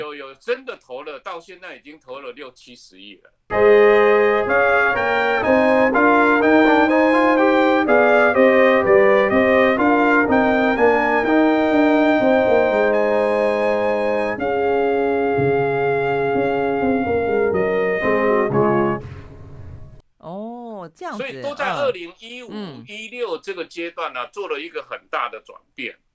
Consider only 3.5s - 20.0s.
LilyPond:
<<
  \new Staff \with { instrumentName = "trumpet" } { \time 4/4 \tempo 4 = 124 dis''2 f''4 g''4 | gis''4 f''4 g''4 gis''4 | g''4 f''4 dis''4 d''4 | dis''4 f''4 g''4 gis''4 |
g''2.~ g''8 gis''8~ | gis''2~ gis''8 f''4.~ | f''1~ | f''4 dis''2 cis''4 | }
  \new Staff \with { instrumentName = "horn" } { \time 4/4 c''2 cis''2 | c''4 ais'2 c''4~ | c''4 d''4 c''4 b'4 | c''4 ais'2.~ |
ais'2 c''2~ | c''2~ c''8 gis'4.~ | gis'1 | ais'2 gis'8 fis'8 f'4 | }
  \new Staff \with { instrumentName = "trombone" } { \time 4/4 gis'2. ais'4 | dis'4 f'4 dis'8 d'8 dis'8 f'8 | g'4 gis'4 g'2~ | g'4 f'4 dis'4 d'4 |
dis'1~ | dis'2~ dis'8 cis'4.~ | cis'1~ | cis'2 c'4 gis4 | }
  \new Staff \with { instrumentName = "tuba" } { \time 4/4 gis2 cis'4 ais4 | c'4 d'4 dis'2~ | dis'4 b4 c'4 g4 | c'4 d'4 c'4 ais4 |
dis'4 d'4 c'8 ais8 gis4~ | gis2~ gis8 cis'4.~ | cis'8 cis2 cis'4 c'8 | ais8 gis8 fis4 gis4 cis4 | }
>>